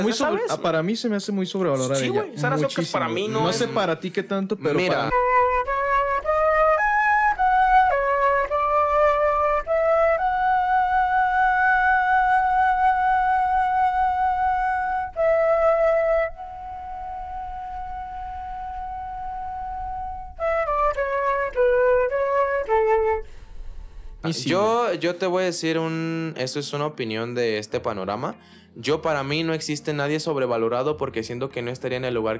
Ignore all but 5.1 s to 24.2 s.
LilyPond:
\new Staff \with { instrumentName = "flute" } { \time 4/4 \tempo 4 = 106 b'4 cis''4 dis''4 gis''4 | fis''4 cis''4 d''2 | e''4 fis''2.~ | fis''1~ |
fis''4.~ fis''16 e''2 fis''16~ | fis''1~ | fis''2. e''8 d''8 | cis''4 b'4 cis''4 a'4 | }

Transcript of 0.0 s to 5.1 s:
desde muy esa sobre- vez, ah, para mí se me hace muy sobrevalorada Sí, güey, Sara Socas para mí no No es- sé para ti qué tanto, pero Mira, para